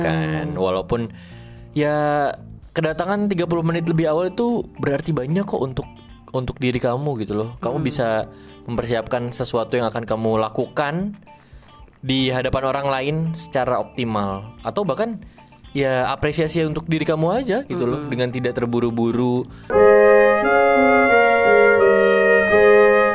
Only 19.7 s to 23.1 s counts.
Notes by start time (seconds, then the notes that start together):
19.70 G#3 G#4 C5
19.76 D#5
20.42 C#4 C#5 F5
20.74 C4
21.08 A#3 A#4
21.45 G#3
21.77 G3 D#5
22.49 G#3 G#4 C5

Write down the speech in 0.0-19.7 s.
kan. Walaupun ya kedatangan 30 menit lebih awal itu berarti banyak kok untuk untuk diri kamu gitu loh. Kamu bisa mempersiapkan sesuatu yang akan kamu lakukan di hadapan orang lain secara optimal atau bahkan ya apresiasi untuk diri kamu aja gitu loh dengan tidak terburu-buru